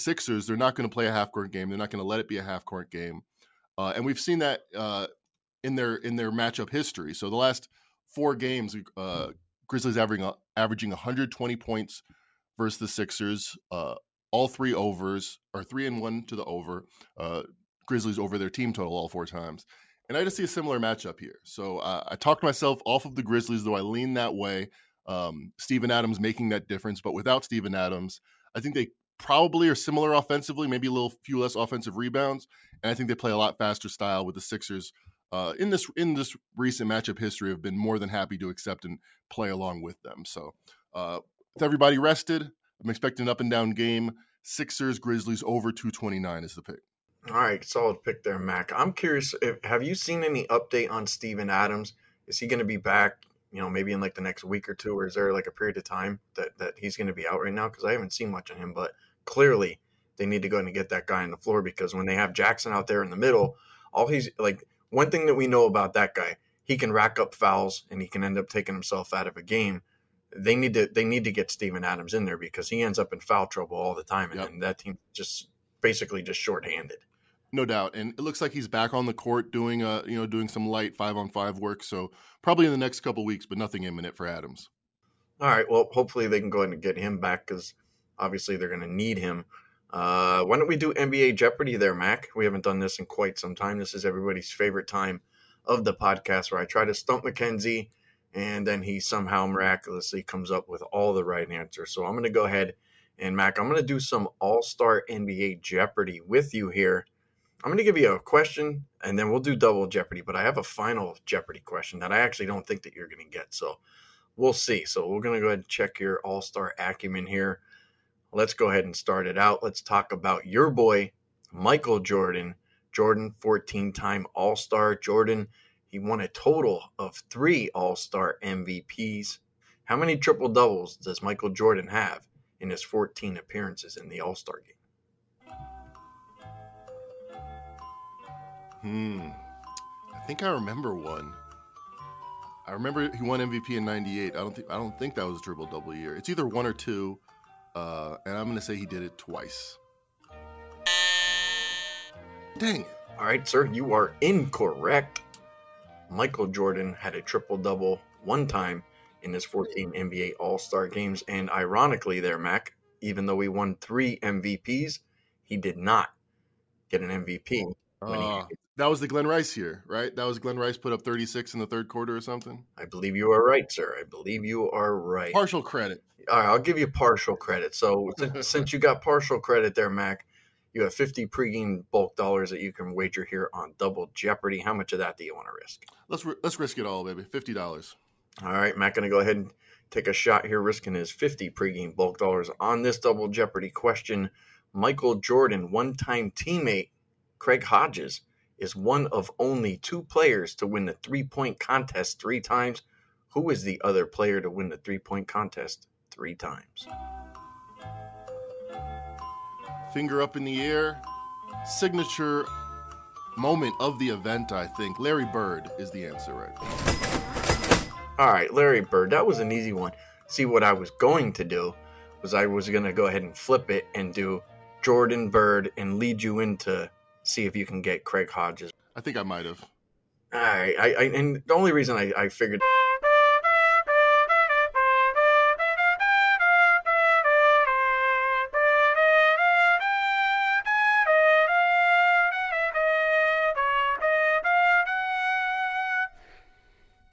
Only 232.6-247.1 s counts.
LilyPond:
\new Staff \with { instrumentName = "trumpet" } { \time 4/4 \tempo 4 = 142 c''4 d''4 e''4 d''4 | e''8 d''8 c''4 d''4 e''8 f''8 | g''4 f''4 e''4 d''4 | c''2 d''4 dis''4 |
f''4 g''2 gis''4 | dis''4 f''2 fis''8 e''8 | dis''2 cis''4 dis''4 | f''4 fis''2. | }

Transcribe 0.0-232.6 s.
Sixers, they're not going to play a half court game. They're not going to let it be a half court game. Uh, and we've seen that uh, in their in their matchup history. So the last four games, uh, Grizzlies averaging averaging 120 points versus the Sixers. Uh, all three overs, or three and one to the over. Uh, Grizzlies over their team total all four times. And I just see a similar matchup here. So uh, I talked myself off of the Grizzlies, though I lean that way. Um, Steven Adams making that difference, but without Steven Adams, I think they probably are similar offensively, maybe a little few less offensive rebounds, and I think they play a lot faster style with the Sixers. Uh, in this in this recent matchup history, have been more than happy to accept and play along with them. So, uh, with everybody rested, I'm expecting an up and down game. Sixers Grizzlies over 229 is the pick. All right, solid pick there, Mac. I'm curious. If, have you seen any update on Steven Adams? Is he going to be back? You know, maybe in like the next week or two, or is there like a period of time that that he's going to be out right now? Because I haven't seen much on him, but clearly they need to go and get that guy on the floor because when they have Jackson out there in the middle, all he's like one thing that we know about that guy, he can rack up fouls and he can end up taking himself out of a game. They need to they need to get Steven Adams in there because he ends up in foul trouble all the time, and, yep. and that team just basically just shorthanded. No doubt, and it looks like he's back on the court doing uh you know doing some light five on five work. So probably in the next couple weeks, but nothing imminent for Adams. All right, well, hopefully they can go ahead and get him back because Obviously, they're going to need him. Uh, why don't we do NBA Jeopardy there, Mac? We haven't done this in quite some time. This is everybody's favorite time of the podcast where I try to stump Mackenzie and then he somehow miraculously comes up with all the right answers. So I'm going to go ahead and, Mac, I'm going to do some all star NBA Jeopardy with you here. I'm going to give you a question and then we'll do double Jeopardy. But I have a final Jeopardy question that I actually don't think that you're going to get. So we'll see. So we're going to go ahead and check your all star acumen here. Let's go ahead and start it out. Let's talk about your boy, Michael Jordan. Jordan, 14 time All Star. Jordan, he won a total of three All Star MVPs. How many triple doubles does Michael Jordan have in his 14 appearances in the All Star game? Hmm. I think I remember one. I remember he won MVP in '98. I don't think I don't think that was a triple double year. It's either one or two, uh, and I'm going to say he did it twice. Dang it! All right, sir, you are incorrect. Michael Jordan had a triple double one time in his 14 NBA All Star games, and ironically, there, Mac, even though he won three MVPs, he did not get an MVP. Uh, that was the Glenn Rice year, right? That was Glenn Rice put up 36 in the third quarter or something. I believe you are right, sir. I believe you are right. Partial credit. All right, I'll give you partial credit. So since you got partial credit there, Mac, you have 50 pregame bulk dollars that you can wager here on Double Jeopardy. How much of that do you want to risk? Let's let's risk it all, baby. Fifty dollars. All right, Mac, going to go ahead and take a shot here, risking his 50 pregame bulk dollars on this Double Jeopardy question. Michael Jordan, one-time teammate Craig Hodges is one of only two players to win the three point contest three times. Who is the other player to win the three point contest three times? Finger up in the air. Signature moment of the event, I think. Larry Bird is the answer right All right, Larry Bird. That was an easy one. See, what I was going to do was I was going to go ahead and flip it and do Jordan Bird and lead you into see if you can get Craig Hodges. I think I might have. All right, I, I, and the only reason I, I figured